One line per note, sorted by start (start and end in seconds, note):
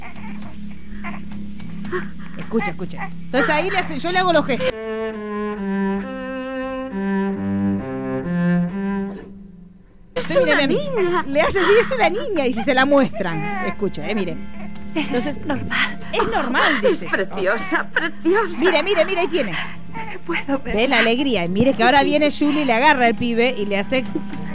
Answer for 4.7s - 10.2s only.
4.70 5.14 A3
5.14 5.57 G#3
5.57 6.02 G3
6.02 6.91 C4
6.91 7.35 G3
7.35 7.79 G2
7.79 8.23 C3
8.23 8.68 F3
8.72 9.16 G3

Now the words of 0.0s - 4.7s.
Escucha, escucha. Entonces ahí le hace, yo le hago los gestos.